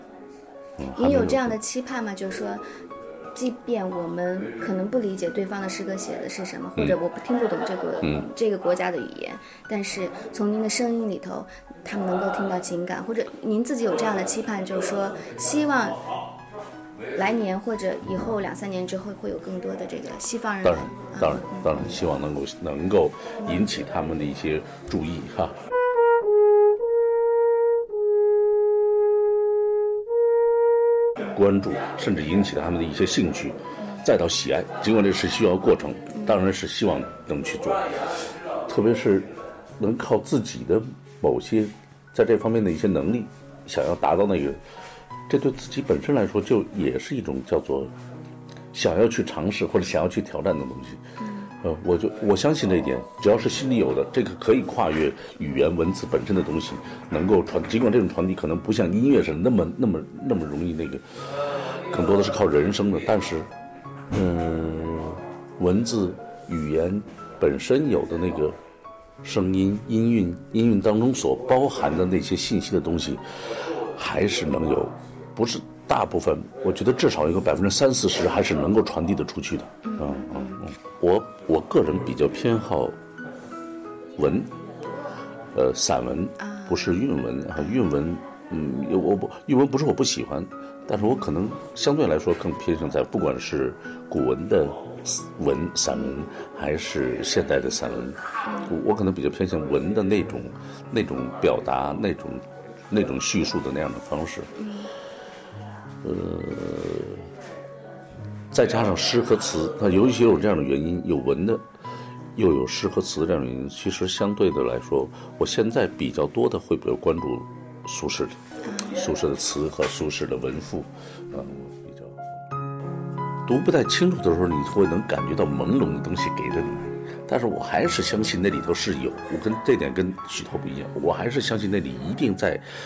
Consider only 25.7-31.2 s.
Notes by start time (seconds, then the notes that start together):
25.70 B4
25.94 A#4
26.22 G#4
26.79 A#4
27.89 G#4
30.06 A#4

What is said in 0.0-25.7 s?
你有这样的期盼吗？就是说，即便我们可能不理解对方的诗歌写的是什么，或者我不听不懂这个这个国家的语言，但是从您的声音里头，他们能够听到情感，或者您自己有这样的期盼，就是说，希望。来年或者以后两三年之后，会有更多的这个西方人。当然，当然，当然，希望能够能够引起他们的一些注意哈，